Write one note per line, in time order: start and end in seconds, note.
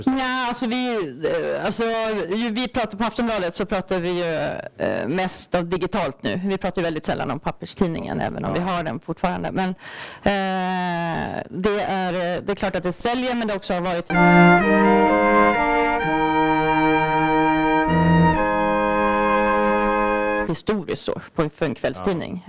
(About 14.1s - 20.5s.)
14.10 14.57 F3
14.10 14.59 D4
14.10 14.62 F4
14.10 14.60 F5
14.59 15.05 G3
14.59 15.53 D#4
14.59 15.08 A#4
14.59 14.83 D#5
14.84 15.99 F5
15.08 15.54 G#3
15.08 15.52 C5
15.52 16.01 A#3
15.52 16.00 D4
15.52 18.34 A#4
15.99 17.87 D#3
15.99 20.47 D#4
15.99 17.86 G5
17.87 18.34 E2
17.87 18.35 A#5
18.35 20.48 G#3
18.35 20.46 C5
18.35 20.46 G#5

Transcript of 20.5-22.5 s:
historiskt då, på, för en kvällstidning.